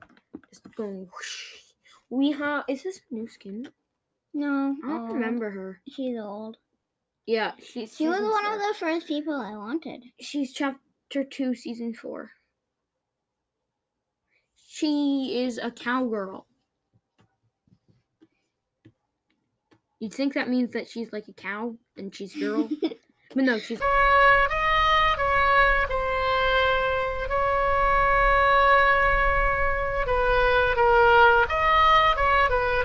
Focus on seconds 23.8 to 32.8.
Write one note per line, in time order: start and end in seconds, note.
23.80 24.49 C#5
24.49 25.17 D#5
25.17 25.86 C#5
25.89 27.29 C5
27.29 30.06 C#5
30.06 30.76 B4
30.76 31.46 A#4
31.49 32.16 D#5
32.16 32.49 C#5
32.49 32.84 B4